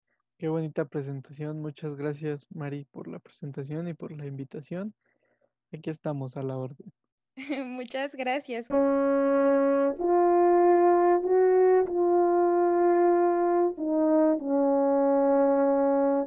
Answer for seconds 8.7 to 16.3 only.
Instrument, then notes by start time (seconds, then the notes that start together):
horn
8.70 C#4
9.98 F4
11.22 F#4
11.86 F4
13.77 D#4
14.38 C#4